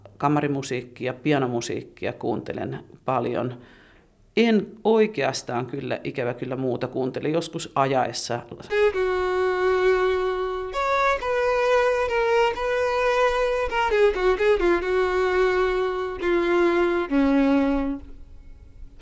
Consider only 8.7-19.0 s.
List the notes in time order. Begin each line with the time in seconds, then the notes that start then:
8.70 G#4
8.93 F#4
10.73 C#5
11.20 B4
12.08 A#4
12.55 B4
13.70 A#4
13.91 G#4
14.14 F#4
14.38 G#4
14.59 F4
14.82 F#4
16.20 F4
17.09 C#4